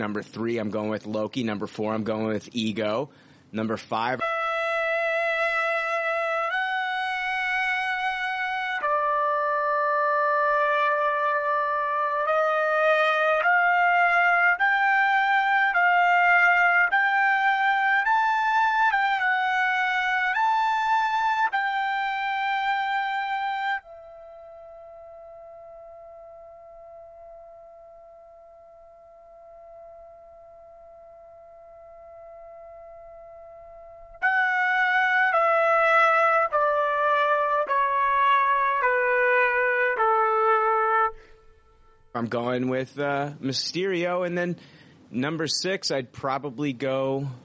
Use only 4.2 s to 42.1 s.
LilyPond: \new Staff \with { instrumentName = "trumpet" } { \time 4/4 \tempo 4 = 52 e''2 fis''2 | d''2. dis''4 | f''4 g''4 f''4 g''4 | a''8. g''16 fis''4 a''4 g''4~ |
g''4 e''2.~ | e''1~ | e''2 fis''4 e''4 | d''4 cis''4 b'4 a'4 | }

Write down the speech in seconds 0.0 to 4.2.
Number three. I'm going with Loki. Number four. I'm going with Ego. Number five.